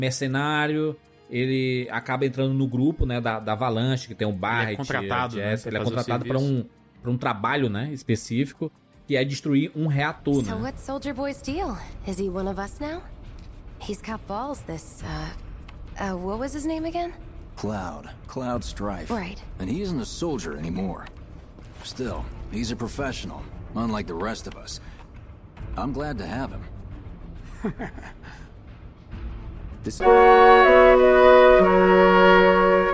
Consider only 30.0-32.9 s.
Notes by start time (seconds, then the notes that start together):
30.00 A#3 F#4 C#5 F#5
30.63 B3 E5
30.97 B4 D#5
31.58 F#3 A#4 C#5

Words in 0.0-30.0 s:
mercenário, ele acaba entrando no grupo, né, da, da Avalanche, que tem o Barret, contratado, a né, Jess, pra ele é contratado pra serviço. um, pra um trabalho, né, específico, que é destruir um reator, So né? what's Soldier Boy's deal? Is he one of us now? He's got balls, this, uh... Uh, what was his name again? Cloud. Cloud Strife. Right. And he isn't a soldier anymore. Still, he's a professional, unlike the rest of us. I'm glad to have him. This